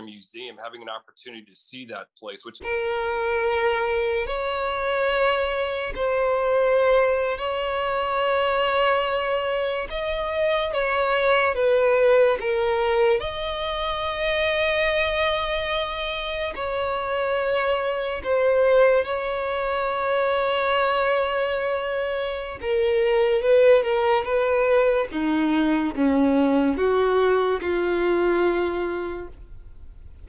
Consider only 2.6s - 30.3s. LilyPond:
\new Staff \with { instrumentName = "violin" } { \time 4/4 \tempo 4 = 72 ais'2 cis''2 | c''4.~ c''16 cis''2~ cis''16~ | cis''8. dis''4 cis''4 b'4 ais'16~ | ais'8. dis''2.~ dis''16~ |
dis''8. cis''2 c''4 cis''16~ | cis''1 | ais'4 b'8 ais'8 b'4 dis'4 | cis'4 fis'4 f'2 | }